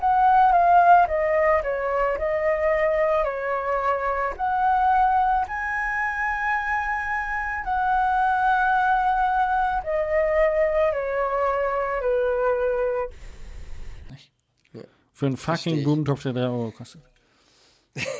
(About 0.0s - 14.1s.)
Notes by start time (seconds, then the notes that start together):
0.00 F#5
0.52 F5
1.07 D#5
1.63 C#5
2.18 D#5
3.24 C#5
4.36 F#5
5.47 G#5
7.64 F#5
9.83 D#5
10.92 C#5
12.00 B4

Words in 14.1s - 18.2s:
nicht. Ja. Für einen fucking. Blumentopf, der 3 Euro kostet.